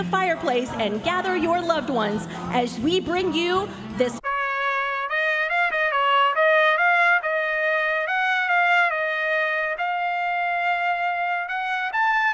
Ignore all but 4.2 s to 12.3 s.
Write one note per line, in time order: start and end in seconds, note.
4.23 5.09 C#5
5.09 5.49 D#5
5.49 5.71 F5
5.71 5.91 D#5
5.91 6.34 C#5
6.35 6.77 D#5
6.77 7.20 F5
7.22 8.07 D#5
8.07 8.48 F#5
8.48 8.90 F5
8.90 9.76 D#5
9.78 11.48 F5
11.48 11.91 F#5
11.92 12.34 A5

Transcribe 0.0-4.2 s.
fireplace, and gather your loved ones as we bring you this